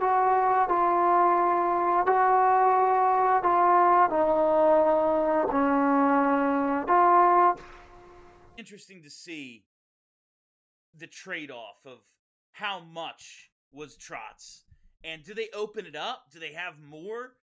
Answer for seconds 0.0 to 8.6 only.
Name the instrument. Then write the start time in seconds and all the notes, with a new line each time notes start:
trombone
0.00 F#4
0.68 F4
2.06 F#4
3.43 F4
4.09 D#4
5.51 C#4
6.87 F4